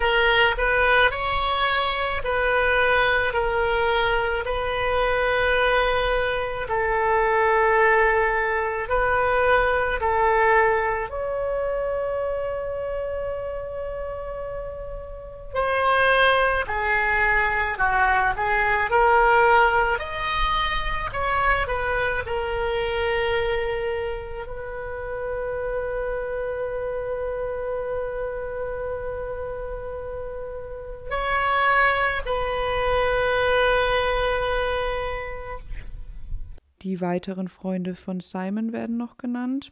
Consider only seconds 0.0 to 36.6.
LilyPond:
\new Staff \with { instrumentName = "oboe" } { \time 4/4 \tempo 4 = 54 ais'8 b'8 cis''4 b'4 ais'4 | b'2 a'2 | b'4 a'4 cis''2~ | cis''2 c''4 gis'4 |
fis'8 gis'8 ais'4 dis''4 cis''8 b'8 | ais'2 b'2~ | b'1 | cis''4 b'2. | }